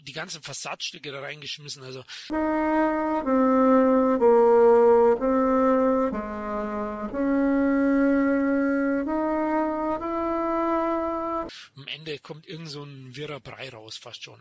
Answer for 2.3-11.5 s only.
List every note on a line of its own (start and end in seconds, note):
2.30 3.24 D#4
3.24 4.19 C4
4.19 5.15 A#3
5.19 6.11 C4
6.11 7.08 G#3
7.11 9.05 C#4
9.05 9.99 D#4
9.99 11.45 E4